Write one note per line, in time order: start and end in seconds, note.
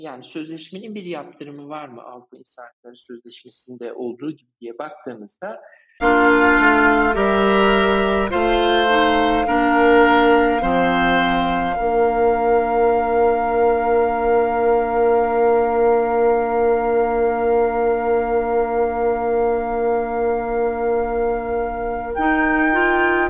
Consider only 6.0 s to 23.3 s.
6.00 6.58 A#3
6.00 7.13 D4
6.00 7.14 F4
6.00 7.14 F5
6.59 7.15 A3
7.13 8.31 G3
7.13 8.28 G4
7.13 8.30 A#4
7.13 8.29 E5
8.29 9.47 A3
8.29 8.87 F4
8.29 9.46 C5
8.29 22.14 F5
8.88 9.46 D#4
9.46 10.62 A#3
9.46 10.60 D4
9.46 10.62 A#4
10.60 11.77 F3
10.60 11.75 C4
10.60 11.76 C5
11.75 22.16 A#3
11.75 22.13 D4
11.75 23.30 A#4
22.14 23.30 D#4
22.14 22.72 D#4
22.14 23.29 G5
22.72 23.30 F4